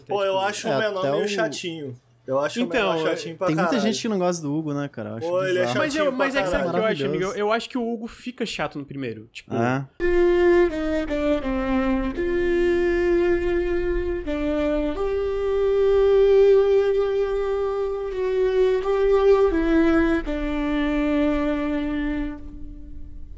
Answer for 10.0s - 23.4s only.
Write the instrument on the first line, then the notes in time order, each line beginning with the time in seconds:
viola
10.00 F4
10.70 D#4
11.08 D4
11.41 C4
12.16 F4
14.25 D4
14.95 G4
18.11 F#4
18.83 G4
19.51 E4
20.26 D4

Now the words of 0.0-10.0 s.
Pô, eu tipo, acho o é, menor meio o... chatinho. Eu acho então, o chatinho pra Tem caralho. muita gente que não gosta do Hugo, né, cara? Eu acho Pô, ele é mas eu, mas é que sabe o que eu acho, amigo? Eu, eu, acho que o Hugo fica chato no primeiro. Tipo, ah.